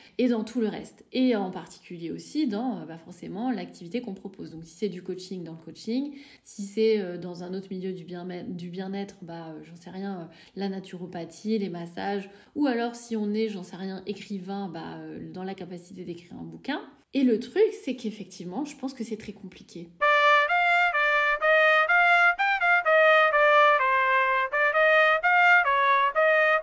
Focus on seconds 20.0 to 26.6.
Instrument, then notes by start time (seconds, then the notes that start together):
trumpet
20.01 D5
20.48 F5
20.92 D5
21.40 D#5
21.88 F5
22.38 G5
22.60 F5
22.85 D#5
23.32 D5
23.79 C5
24.51 D5
24.73 D#5
25.22 F5
25.64 C#5
26.14 D#5